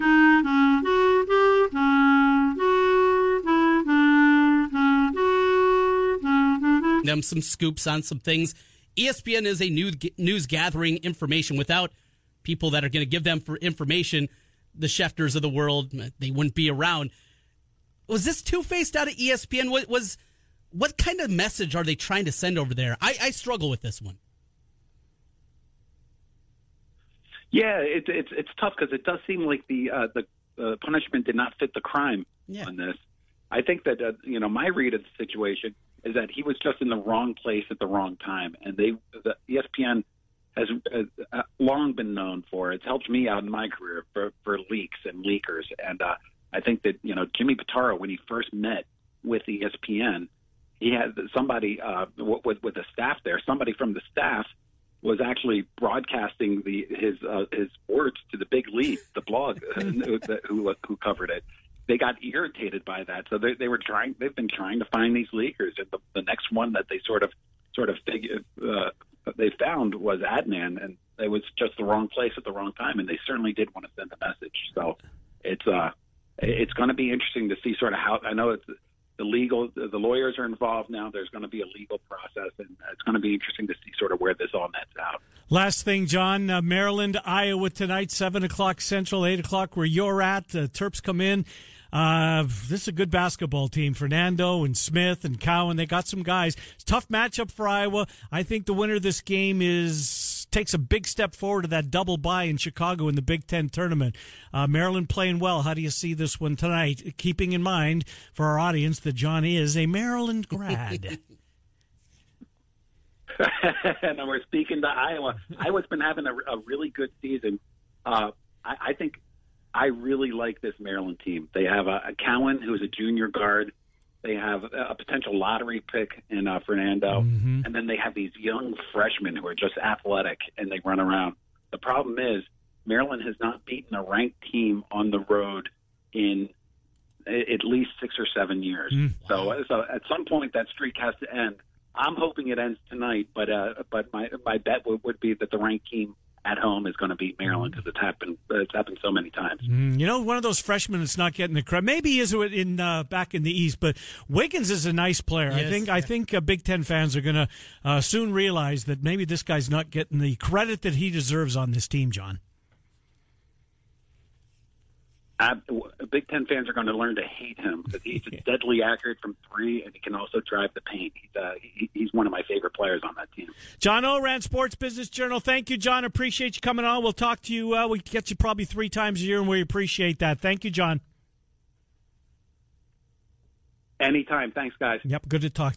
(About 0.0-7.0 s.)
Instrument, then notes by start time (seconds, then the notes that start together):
clarinet
0.00 D#4
0.43 C#4
0.82 F#4
1.27 G4
1.72 C#4
2.56 F#4
3.43 E4
3.84 D4
4.70 C#4
5.13 F#4
6.20 C#4
6.59 D4
6.80 E4